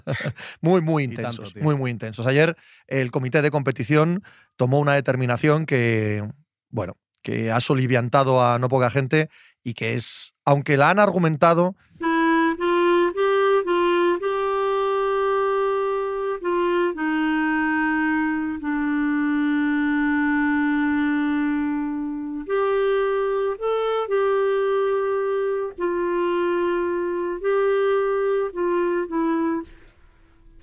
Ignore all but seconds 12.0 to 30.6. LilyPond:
\new Staff \with { instrumentName = "clarinet" } { \time 4/4 \tempo 4 = 109 e'4 f'4 g'4 f'4 | g'1 | f'4 dis'2. | d'1~ |
d'2. g'4~ | g'4 a'4 g'2~ | g'4 f'2. | g'2 f'4 e'4 | }